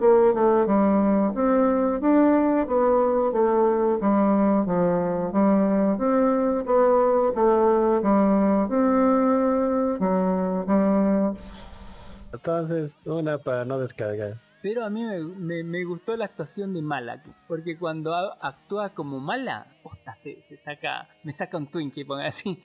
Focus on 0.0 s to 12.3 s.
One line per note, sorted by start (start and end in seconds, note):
0.00 0.33 A#3
0.33 0.66 A3
0.66 1.32 G3
1.34 2.00 C4
2.00 2.66 D4
2.66 3.32 B3
3.32 3.98 A3
4.00 4.65 G3
4.65 5.32 F3
5.32 5.98 G3
5.98 6.64 C4
6.65 7.32 B3
7.35 8.01 A3
8.02 8.68 G3
8.68 9.99 C4
9.99 10.65 F#3
10.66 11.33 G3